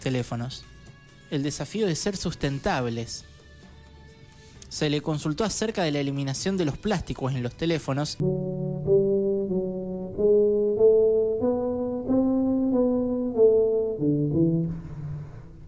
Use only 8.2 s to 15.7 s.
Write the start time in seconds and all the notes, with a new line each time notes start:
8.20 F#3
8.85 G3
9.48 F#3
10.17 G#3
10.77 A3
11.40 B3
12.07 C4
12.72 B3
13.35 A3
13.99 D3
14.33 E3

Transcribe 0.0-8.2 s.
teléfonos. El desafío de ser sustentables. Se le consultó acerca de la eliminación de los plásticos en los teléfonos